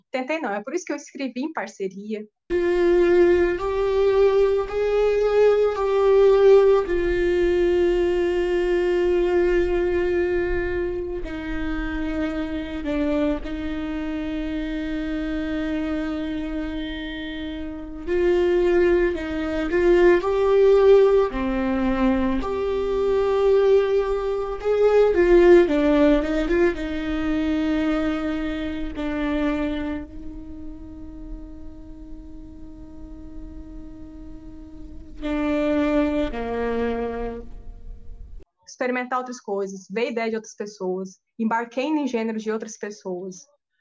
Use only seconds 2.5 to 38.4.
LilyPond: \new Staff \with { instrumentName = "viola" } { \time 4/4 \tempo 4 = 55 f'4 g'4 gis'4 g'4 | f'1 | dis'4. d'8 dis'2~ | dis'2~ dis'16 f'4 dis'8 f'16~ |
f'16 g'4 c'4 g'4.~ g'16~ | g'16 gis'8 f'8 d'8 dis'16 f'16 dis'4.~ dis'16~ | dis'16 d'4 dis'2~ dis'8.~ | dis'2 d'4 ais4 | }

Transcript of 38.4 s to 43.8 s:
experimentar outras coisas, ver ideia de outras pessoas, embarquei em gêneros de outras pessoas.